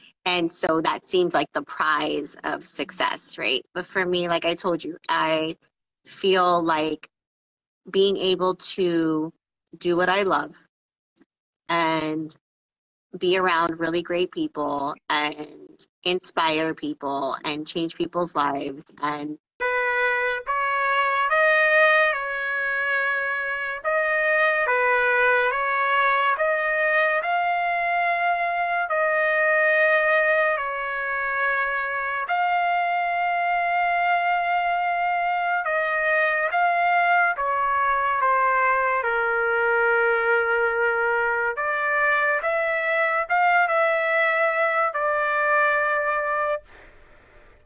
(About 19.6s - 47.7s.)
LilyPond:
\new Staff \with { instrumentName = "trumpet" } { \time 4/4 \tempo 4 = 71 b'4 cis''4 dis''4 cis''4~ | cis''4 dis''4 b'4 cis''4 | dis''4 f''2 dis''4~ | dis''4 cis''2 f''4~ |
f''2. dis''4 | f''4 cis''4 c''4 ais'4~ | ais'2 d''4 e''4 | f''8 e''4. d''2 | }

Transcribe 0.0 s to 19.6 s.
and so that seems like the prize of success, right? But for me, like I told you, I feel like being able to do what I love and be around really great people and inspire people and change people's lives and